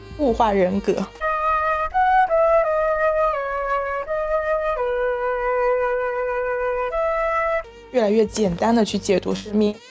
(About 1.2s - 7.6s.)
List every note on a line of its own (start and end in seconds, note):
1.20 1.89 D#5
1.91 2.27 F#5
2.28 2.63 E5
2.63 3.33 D#5
3.33 4.04 C#5
4.06 4.76 D#5
4.76 6.90 B4
6.90 7.62 E5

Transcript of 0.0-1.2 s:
物化人格，